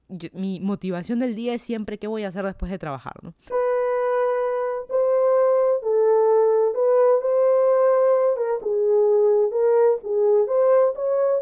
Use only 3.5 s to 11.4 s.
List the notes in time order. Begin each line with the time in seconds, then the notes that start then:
3.50 B4
4.89 C5
5.82 A4
6.74 B4
7.21 C5
8.36 A#4
8.62 G#4
9.51 A#4
10.03 G#4
10.47 C5
10.95 C#5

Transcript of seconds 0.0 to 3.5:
mi motivación del día es siempre qué voy a hacer después de trabajar, ¿no?